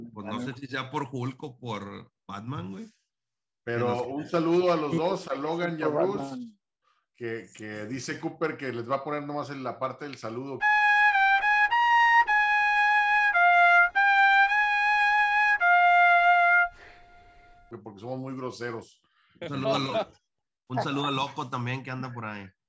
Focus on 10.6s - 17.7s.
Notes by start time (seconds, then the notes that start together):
10.60 G#5
11.12 G5
11.41 G#5
11.70 A#5
12.26 G#5
13.33 F5
13.94 G5
14.48 G#5
15.59 F5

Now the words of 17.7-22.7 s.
que porque somos muy groseros. Un saludo, a Lo- un saludo a Loco también que anda por ahí.